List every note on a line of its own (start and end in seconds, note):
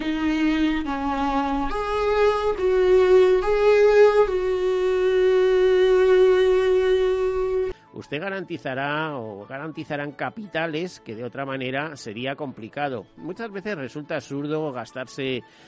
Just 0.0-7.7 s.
0.00 0.85 D#4
0.85 1.69 C#4
1.69 2.55 G#4
2.58 3.42 F#4
3.42 4.27 G#4
4.27 7.70 F#4